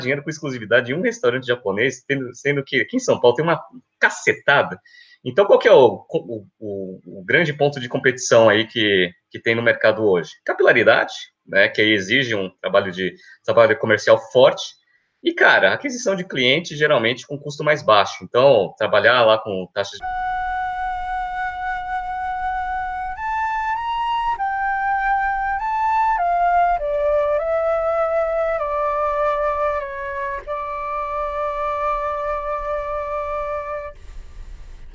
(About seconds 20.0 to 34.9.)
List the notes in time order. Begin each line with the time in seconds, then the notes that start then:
20.00 F#5
23.16 A5
23.75 A#5
24.37 G5
25.59 A5
26.18 F5
26.79 D5
27.38 E5
28.58 D5
29.79 C#5
30.46 D5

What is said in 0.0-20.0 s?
dinheiro com exclusividade em um restaurante japonês, tendo, sendo que aqui em São Paulo tem uma cacetada. Então, qual que é o, o, o, o grande ponto de competição aí que, que tem no mercado hoje? Capilaridade, né, que exige um trabalho de trabalho comercial forte, E, cara, aquisição de cliente geralmente com custo mais baixo. Então, trabalhar lá com taxas